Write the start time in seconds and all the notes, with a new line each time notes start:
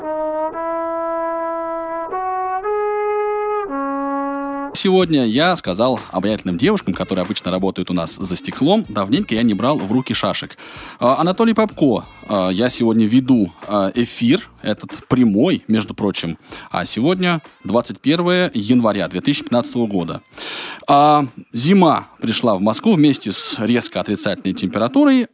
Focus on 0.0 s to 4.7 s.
0.00 D#4
0.52 E4
2.11 F#4
2.63 G#4
3.67 C#4